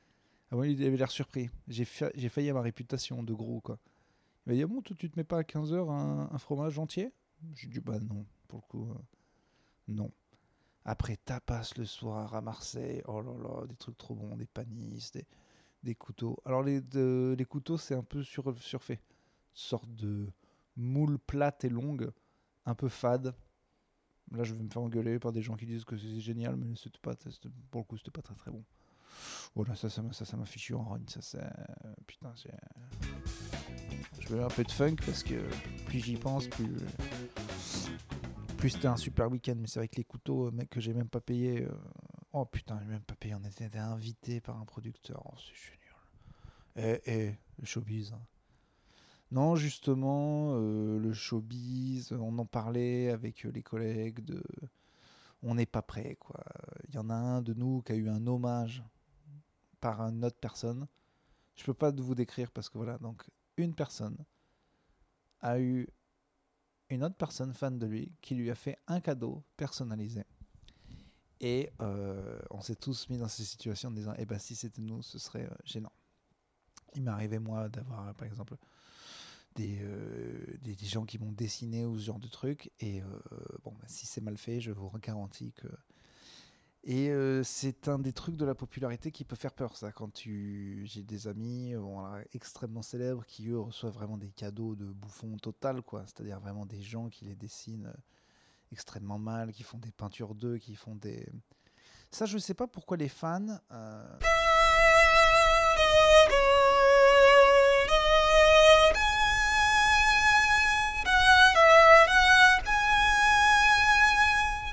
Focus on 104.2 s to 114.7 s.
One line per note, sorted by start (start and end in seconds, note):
104.23 105.76 E5
105.76 106.29 D#5
106.30 107.87 C#5
107.87 108.93 D#5
108.94 111.04 G#5
111.05 111.55 F#5
111.55 112.07 E5
112.07 112.59 F#5
112.65 114.73 G#5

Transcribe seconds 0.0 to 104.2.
ah il avait l'air surpris. J'ai failli à ma réputation de gros, quoi. Il m'a dit, ah bon, tu te mets pas à 15h un, fromage entier? J'ai dit, bah non, pour le coup, euh, non. Après, tapas le soir à Marseille, oh là là, des trucs trop bons, des panisses, des, des couteaux. Alors, les, les couteaux, c'est un peu sur, surfait. Une sorte de moule plate et longue, un peu fade. Là, je vais me faire engueuler par des gens qui disent que c'est génial, mais pas, pour le coup, c'était pas très très bon. Voilà, ça, ça m'a ça, ça fichu en rogne. Ça, ça, putain, j'ai. Je veux un peu de funk parce que plus j'y pense, plus. Plus c'était un super week-end. Mais c'est que les couteaux, mec, que j'ai même pas payé. Euh, oh putain, j'ai même pas payé. On était invité par un producteur. Oh, c'est génial. Eh, eh, le showbiz. Hein. Non, justement, euh, le showbiz, on en parlait avec les collègues de. On n'est pas prêt, quoi. Il y en a un de nous qui a eu un hommage par une autre personne. Je peux pas vous décrire parce que voilà, donc une personne a eu une autre personne fan de lui qui lui a fait un cadeau personnalisé. Et euh, on s'est tous mis dans ces situations en disant, eh ben si c'était nous, ce serait euh, gênant. Il m'est arrivé moi d'avoir par exemple des, euh, des, gens qui m'ont dessiné ou ce genre de trucs. Et bon, bah, si c'est mal fait, je vous garantis que et euh, c'est un des trucs de la popularité qui peut faire peur, ça. Quand tu... j'ai des amis euh, extrêmement célèbres qui, eux, reçoivent vraiment des cadeaux de bouffons total, quoi. C'est-à-dire vraiment des gens qui les dessinent euh, extrêmement mal, qui font des peintures d'eux, qui font des. Ça, je ne sais pas pourquoi les fans